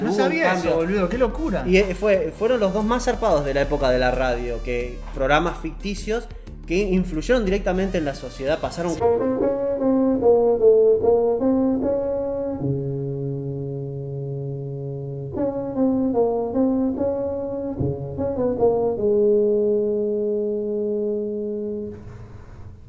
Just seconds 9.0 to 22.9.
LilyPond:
\new Staff \with { instrumentName = "tuba" } { \time 4/4 \tempo 4 = 149 ais8 c'8 cis'4 c'4 ais4 | a4 ais4 c'4 cis'4~ | cis'4 cis2.~ | cis2.~ cis8. cis'16~ |
cis'8. c'4 ais4 c'4 cis'16~ | cis'4.~ cis'16 cis4 cis'8 b8 ais16~ | ais8. gis2.~ gis16~ | gis1 | }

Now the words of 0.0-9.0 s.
No hubo sabía eso, boludo. Qué locura. Y eh, fue, fueron los dos más zarpados de la época de la radio, que programas ficticios que influyeron directamente en la sociedad, pasaron Sí.